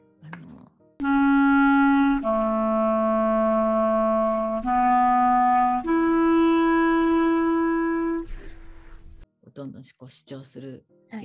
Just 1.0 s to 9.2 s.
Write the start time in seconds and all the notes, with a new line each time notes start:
1.00 C#4
2.22 A3
4.63 B3
5.83 E4